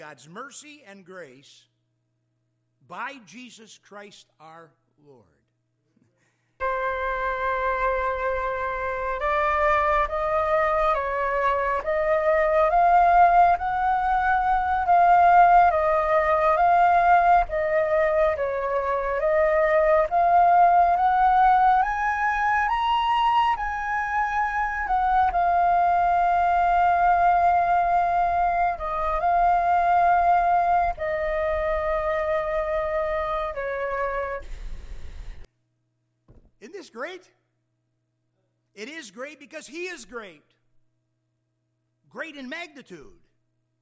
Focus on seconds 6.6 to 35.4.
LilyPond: \new Staff \with { instrumentName = "flute" } { \time 4/4 \tempo 4 = 69 c''2. d''4 | dis''4 cis''4 dis''4 f''4 | fis''4. f''4 dis''4 f''8~ | f''8 dis''4 cis''4 dis''4 f''8~ |
f''8 fis''4 gis''4 ais''4 gis''8~ | gis''4 fis''8 f''2~ f''8~ | f''4. dis''8 f''2 | dis''2. cis''4 | }